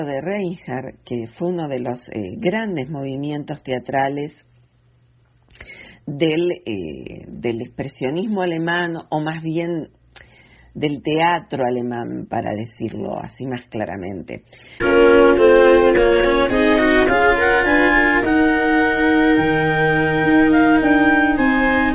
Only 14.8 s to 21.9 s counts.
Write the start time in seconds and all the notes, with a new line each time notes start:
14.80 A#3 C#4 F4 A#4
15.37 A3 C4 C5
15.93 A#3 C#5
16.24 C#4
16.49 C4 D#4 G#4 D#5
16.78 F#4
17.07 C#4 F4 G#4 F5
17.36 A#4 F#5
17.63 D4 B4 G#5
17.95 A#4
18.22 D#4 F#5
19.36 D#3 G5
20.23 D#4
20.51 F5
20.81 D4 G5
21.36 C4 C5 G#5